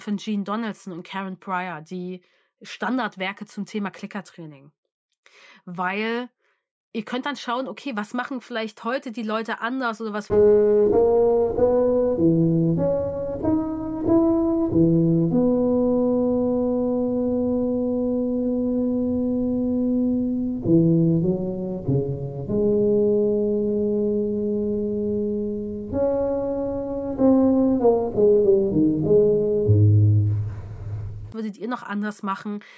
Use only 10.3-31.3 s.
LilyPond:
\new Staff \with { instrumentName = "tuba" } { \time 4/4 \tempo 4 = 96 gis4 ais4 b4 e4 | cis'4 dis'4 e'4 e4 | b1~ | b1~ |
b8 e4 fis4 cis4 gis8~ | gis1~ | gis4 cis'2 c'4 | ais8 gis8 g8 dis8 gis4 gis,4 | }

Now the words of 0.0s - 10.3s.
von Gene Donaldson und Karen Pryor, die Standardwerke zum Thema Klickertraining. Weil ihr könnt dann schauen, okay, was machen vielleicht heute die Leute anders oder was